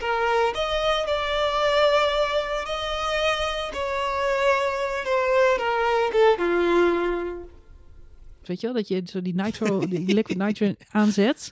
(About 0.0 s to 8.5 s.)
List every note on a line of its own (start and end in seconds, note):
0.00 0.53 A#4
0.54 1.06 D#5
1.06 2.65 D5
2.65 3.71 D#5
3.73 5.04 C#5
5.04 5.58 C5
5.58 6.11 A#4
6.12 6.38 A4
6.38 7.44 F4